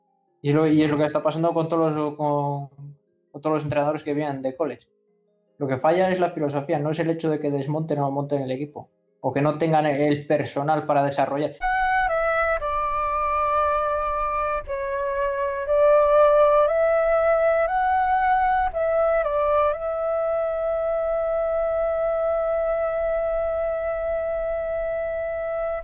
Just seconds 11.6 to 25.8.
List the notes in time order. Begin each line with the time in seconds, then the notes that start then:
11.60 F#5
12.08 E5
12.59 D5
14.66 C#5
15.67 D5
16.67 E5
17.67 F#5
18.73 E5
19.23 D5
19.73 E5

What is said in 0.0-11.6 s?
Y es lo, que está pasando con todos los, con todos los entrenadores que vienen de college. Lo que falla es la filosofía, no es el hecho de que desmonten o monten el equipo. O que no tengan el personal para desarrollar.